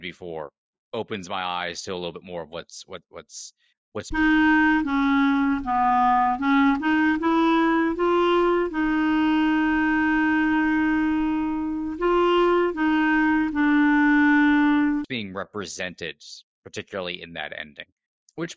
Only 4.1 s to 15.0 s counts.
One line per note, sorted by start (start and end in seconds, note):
4.12 4.84 D#4
4.84 5.61 C#4
5.64 6.39 B3
6.39 6.77 C#4
6.79 7.18 D#4
7.19 7.95 E4
7.95 8.70 F4
8.70 11.97 D#4
11.98 12.73 F4
12.73 13.50 D#4
13.52 15.04 D4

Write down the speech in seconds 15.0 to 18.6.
being represented, particularly in that ending. Which,